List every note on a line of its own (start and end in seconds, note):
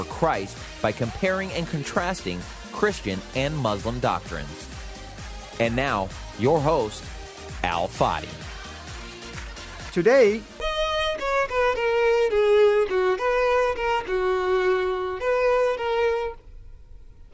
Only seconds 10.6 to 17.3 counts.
10.60 11.17 D#5
11.19 11.48 C#5
11.49 11.75 B4
11.75 12.30 A#4
12.30 12.87 G#4
12.89 13.18 F#4
13.18 13.75 B4
13.75 14.04 A#4
14.07 15.20 F#4
15.20 15.77 B4
15.77 16.34 A#4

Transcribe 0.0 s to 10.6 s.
Christ by comparing and contrasting Christian and Muslim doctrines. And now, your host, Al Fadi. Today,